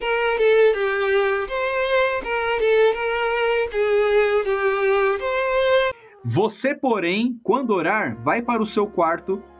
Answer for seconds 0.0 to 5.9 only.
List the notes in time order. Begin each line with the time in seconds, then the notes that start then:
0.00 A#4
0.38 A4
0.73 G4
1.47 C5
2.24 A#4
2.59 A4
2.93 A#4
3.72 G#4
4.45 G4
5.19 C5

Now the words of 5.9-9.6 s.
Você, porém, quando orar, vai para o seu quarto,